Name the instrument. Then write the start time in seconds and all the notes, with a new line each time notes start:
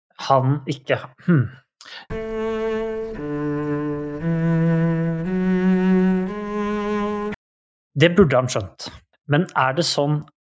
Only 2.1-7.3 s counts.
cello
2.10 A3
3.16 D3
4.20 E3
5.24 F#3
6.27 G#3